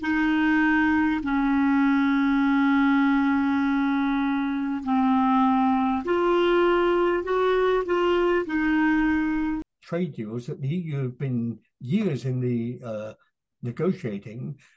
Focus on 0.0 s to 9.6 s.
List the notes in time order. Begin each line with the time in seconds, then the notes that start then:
0.00 D#4
1.23 C#4
4.83 C4
6.04 F4
7.23 F#4
7.85 F4
8.45 D#4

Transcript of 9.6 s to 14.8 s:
trade deals that the EU had been years in the uh, negotiating